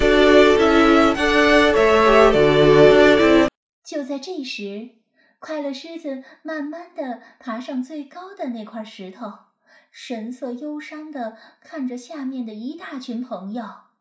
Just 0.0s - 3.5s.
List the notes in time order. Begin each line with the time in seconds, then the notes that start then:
0.00 D4 F#4 A4 D5
0.57 C#4 E4 E5
1.14 D4 A4 D5 F#5
1.74 A3 C#5 E5
2.06 G4
2.29 D3 F#4 A4 D5
2.90 D4
3.18 C4 E4